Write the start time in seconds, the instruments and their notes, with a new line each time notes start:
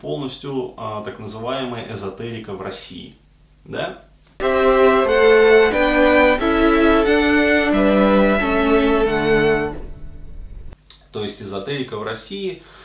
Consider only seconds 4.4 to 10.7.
4.40 cello C4, viola G4, violin C5 E5
5.04 cello A3, viola A4, violin F#5
5.71 cello B3, viola D4, violin B4 G5
6.38 cello C#4, viola E4, violin A4 E5
7.04 viola D4, cello D4, violin F#5
7.72 cello G3, violin B4 E5
8.39 cello A3, viola C#4, violin A4
9.04 cello D3, viola A3, violin F#5